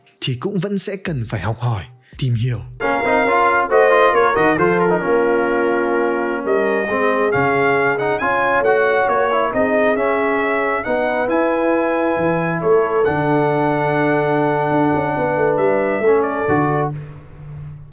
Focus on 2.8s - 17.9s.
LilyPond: <<
  \new Staff \with { instrumentName = "trumpet" } { \time 4/4 \tempo 4 = 136 f''2 dis''4 cis''8 dis''8 | c''8 ais'2.~ ais'8~ | ais'16 dis''2 f''4. fis''16~ | fis''16 gis''4 fis''4 cis''4 dis''8.~ |
dis''16 e''2 fis''4 gis''8.~ | gis''2~ gis''16 cis''4 fis''8.~ | fis''1~ | fis''4 e''4. d''4. | }
  \new Staff \with { instrumentName = "horn" } { \time 4/4 ais'2 c''4 ais'4 | a'4 f'2.~ | f'16 ais'4 gis'2~ gis'8.~ | gis'16 cis''2. gis'8.~ |
gis'2~ gis'16 b'4.~ b'16~ | b'2~ b'16 a'4.~ a'16~ | a'1 | b'2 a'2 | }
  \new Staff \with { instrumentName = "trombone" } { \time 4/4 cis'8 dis'8 f'4 fis'8 f'4 fis'8 | f'8. dis'16 cis'2.~ | cis'4~ cis'16 c'4 cis'4. dis'16~ | dis'16 f'4 fis'4. e'8 dis'8.~ |
dis'16 cis'2 dis'4 e'8.~ | e'2.~ e'16 d'8.~ | d'1~ | d'2 cis'4 fis'4 | }
  \new Staff \with { instrumentName = "tuba" } { \time 4/4 ais8 c'8 cis'4 a4 ais8 dis8 | f4 ais2.~ | ais16 g4 gis4 cis4.~ cis16~ | cis16 cis'4 a4 ais4 c'8.~ |
c'16 cis'2 b4 e'8.~ | e'4~ e'16 e4 a4 d8.~ | d2. d'8 cis'8 | b8 a8 g4 a4 d4 | }
>>